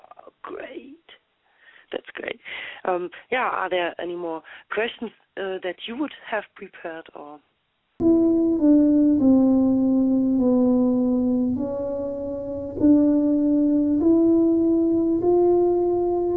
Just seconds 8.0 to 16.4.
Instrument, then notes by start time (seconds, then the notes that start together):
tuba
8.00 E4
8.58 D4
9.19 C4
10.38 B3
11.56 C#4
12.79 D4
14.00 E4
15.22 F4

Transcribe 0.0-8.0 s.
great. That's great. Um, yeah, are there any more questions uh, that you would have prepared or?